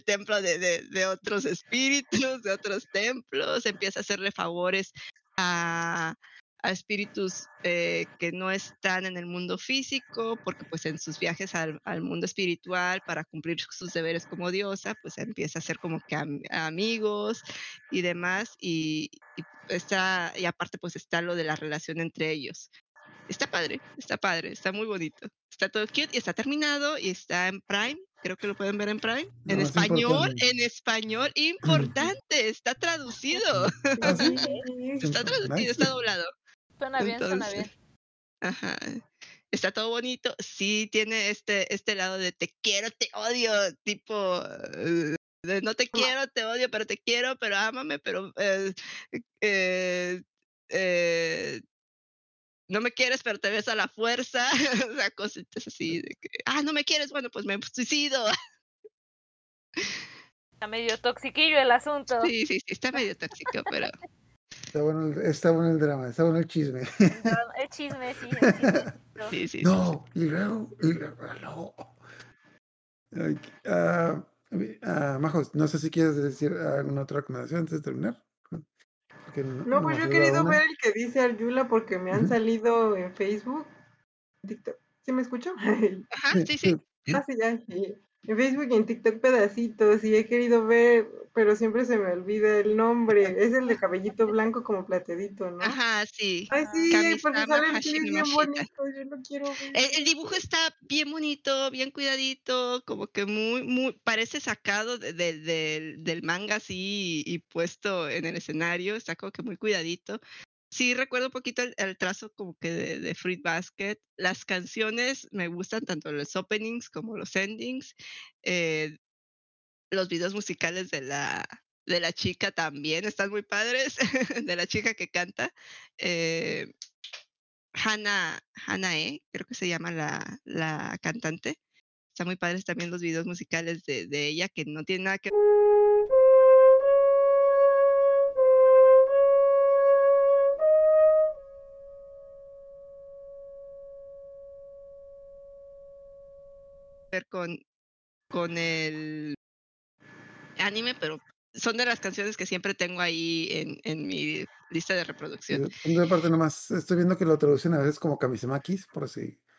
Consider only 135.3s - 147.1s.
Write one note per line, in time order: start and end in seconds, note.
135.30 136.05 G#4
136.09 136.80 C5
136.80 138.30 C#5
138.35 139.07 C5
139.07 140.57 C#5
140.58 141.33 D#5
141.34 147.13 C#5